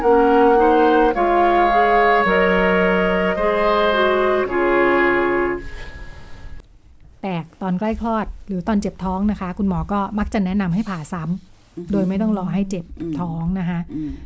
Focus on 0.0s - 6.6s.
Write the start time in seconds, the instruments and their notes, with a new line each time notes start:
0.00 bassoon A#3, clarinet C#4, oboe A#4, flute F#5
0.55 clarinet D#4, oboe C5
1.14 bassoon G#3, clarinet F4, oboe C#5, flute F5
1.70 clarinet G#4
2.24 bassoon F#3, clarinet A#4, flute D#5
3.35 bassoon G#3, clarinet G#4, oboe C5
3.92 clarinet F#4
4.44 bassoon C#3, clarinet F4, oboe G#4, flute C#5